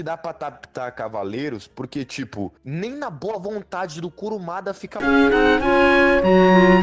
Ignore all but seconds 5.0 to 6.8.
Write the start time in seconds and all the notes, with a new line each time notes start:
5.00 C#4 G#4 F5
5.29 C4 D#4 F#5
5.59 C#4 F4 C#5 G#5
6.22 F#3 F#4 A#5
6.51 F4